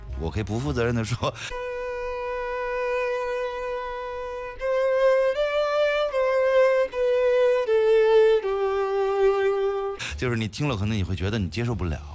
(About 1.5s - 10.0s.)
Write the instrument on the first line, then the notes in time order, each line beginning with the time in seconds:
violin
1.50 B4
4.59 C5
5.35 D5
6.11 C5
6.92 B4
7.66 A4
8.42 G4